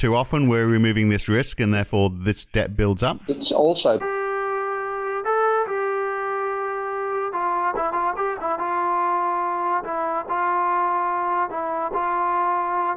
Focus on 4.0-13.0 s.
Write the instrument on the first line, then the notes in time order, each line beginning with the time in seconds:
trombone
4.00 G4
5.24 A4
5.66 G4
7.32 F4
7.76 E4
7.92 F4
8.16 G4
8.40 E4
8.58 F4
9.84 E4
10.28 F4
11.50 E4
11.93 F4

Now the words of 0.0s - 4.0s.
too often, we're removing this risk, and therefore this debt builds up. It's also